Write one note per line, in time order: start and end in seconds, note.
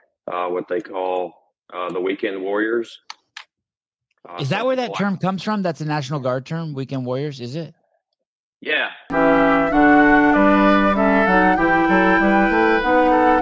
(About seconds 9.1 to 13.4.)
9.10 9.71 E3
9.10 9.69 C#4
9.10 9.71 G4
9.10 9.72 E5
9.69 10.33 D3
9.69 10.92 D4
9.69 10.33 F#4
9.69 10.33 F#5
10.33 11.26 G3
10.33 10.96 B4
10.33 10.95 D5
10.93 11.24 C#4
10.93 11.56 A4
10.93 11.26 E5
11.26 11.57 F#3
11.26 11.56 D#4
11.26 11.56 F#5
11.56 11.88 E3
11.56 12.80 E4
11.56 11.87 G4
11.56 12.80 G5
11.88 12.19 F#3
11.88 12.19 A4
12.19 12.49 G3
12.19 13.11 B4
12.49 12.80 A3
12.81 13.41 B3
12.81 13.41 D#4
12.81 13.41 F#5
13.11 13.41 A4